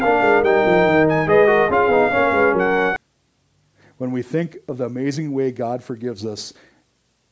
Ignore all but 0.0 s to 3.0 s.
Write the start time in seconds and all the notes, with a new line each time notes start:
0.00 A#3 D4 A#4 F5
0.21 G#3
0.42 G3 D#4 G5
0.65 F3
0.85 D#3
1.08 G#5
1.26 G#3 G#4 B4 D#5
1.47 F#4 A#4
1.68 C#4 F4 G#4 F5
1.88 B3 D#4
2.10 A#3 C#4 C#5
2.32 G#3 B4
2.52 F#3 A#4 F#5